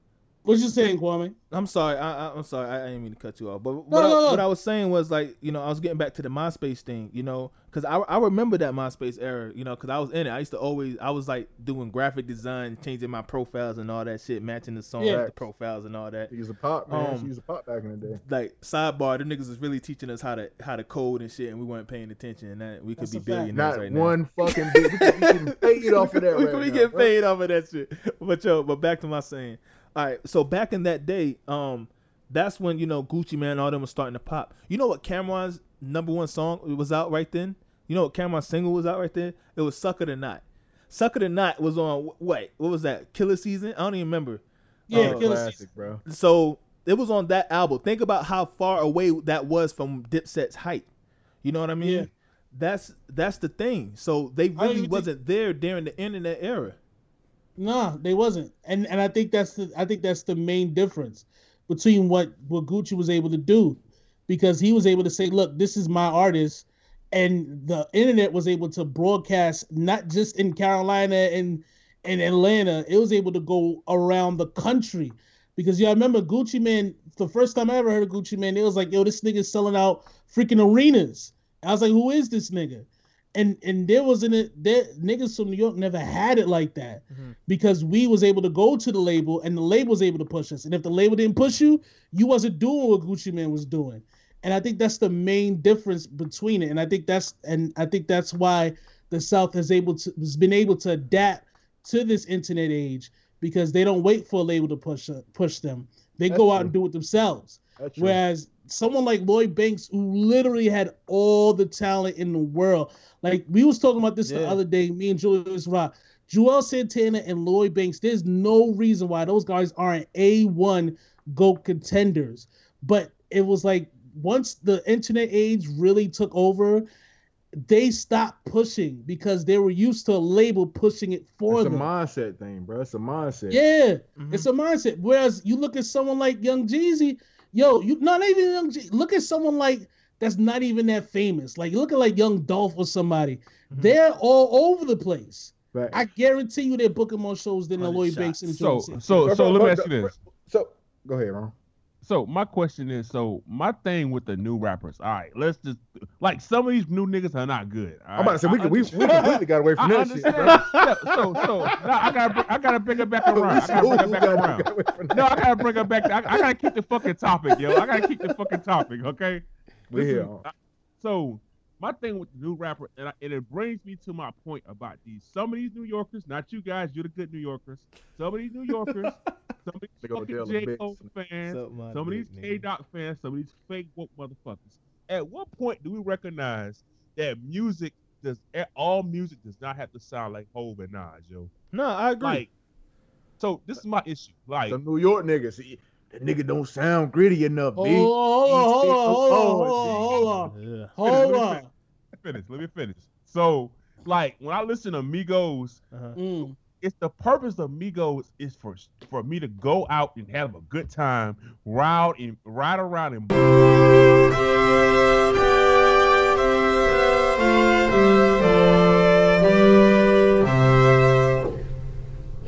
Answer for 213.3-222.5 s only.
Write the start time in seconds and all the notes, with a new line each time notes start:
213.30 C3 E4 G4 C5
214.30 C4 G4 C5 E5
215.34 B3 D5 G5
216.36 C4 C5 E5
216.90 B3
217.37 A3 F4 F5
217.89 G3 G4 E5
218.39 F3 A4 D5
219.40 G3 G4 B4
220.42 C3 C5 E5